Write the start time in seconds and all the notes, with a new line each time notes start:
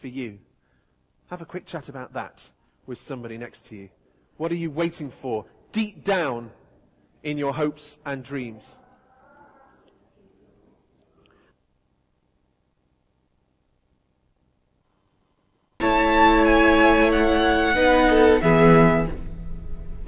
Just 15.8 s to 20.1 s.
15.80 A3 E4 C#5 A5
16.44 G#5
17.12 F#5
17.74 B3 D#4 B4
18.09 A4
18.41 E3 B3 G#4 E5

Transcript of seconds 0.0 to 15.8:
for you? Have a quick chat about that with somebody next to you. What are you waiting for deep down in your hopes and dreams?